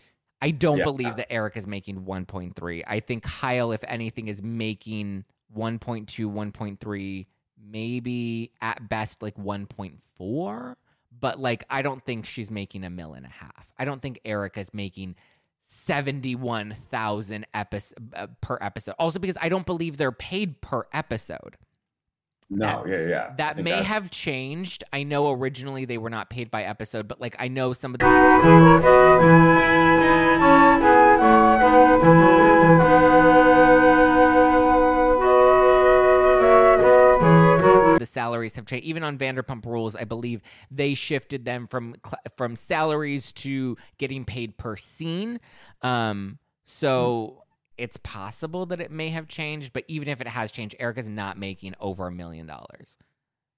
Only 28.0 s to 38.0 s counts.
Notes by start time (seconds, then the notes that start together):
28.00 B3 D#4 F#4 B4
28.39 E3 E4 G#4
28.59 A#4 C#5
28.79 B3 F#4 B4 D#5
29.18 E3 E4 G#5
29.56 E4
30.00 D#4
30.38 C#4 C#5 A5
30.79 B3 G#4 G#5
31.16 A3 C#5 F#5
31.60 B3 D#4 B4
32.00 E3 E4 G#5
32.19 F#3
32.41 G#3
32.61 E3
32.77 B3 D#4 F#5
35.17 F#4 D#5
36.38 A#3 C#5 E5
36.77 B3 B4 D#5
37.18 E3 G#4 C#5
37.58 F#3 F#4 A#4
37.81 E4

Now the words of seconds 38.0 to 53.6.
the salaries have changed. Even on Vanderpump Rules, I believe they shifted them from from salaries to getting paid per scene. Um, so it's possible that it may have changed, but even if it has changed, Erika's not making over a million dollars.